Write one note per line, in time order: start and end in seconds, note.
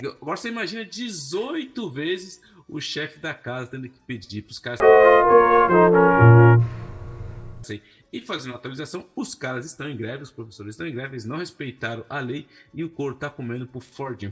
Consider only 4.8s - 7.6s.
4.80 5.25 A3
4.80 5.03 F#4
4.80 5.22 C5
4.80 5.25 D#5
5.03 5.70 F4
5.22 5.67 A#4
5.22 5.68 C#5
5.29 5.68 A#3
5.68 6.12 F3
5.68 5.91 D#4
5.68 6.15 A4
5.68 5.91 C5
5.91 6.58 C#4
5.91 6.61 A#4
6.17 6.64 A#2
6.17 6.62 F4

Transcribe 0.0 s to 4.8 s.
Agora você imagina 18 vezes o chefe da casa tendo que pedir para os caras